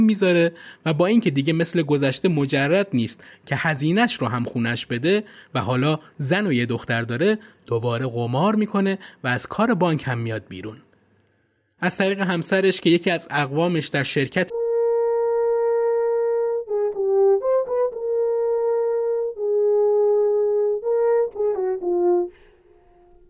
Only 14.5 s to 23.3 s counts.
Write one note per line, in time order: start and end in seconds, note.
14.50 16.67 A#4
16.67 16.91 G#4
16.94 17.40 G4
17.40 17.65 C5
17.66 17.91 B4
17.92 19.36 A#4
19.36 20.82 G#4
20.82 21.31 A#4
21.34 21.55 G#4
21.55 21.79 F#4
21.81 22.30 F4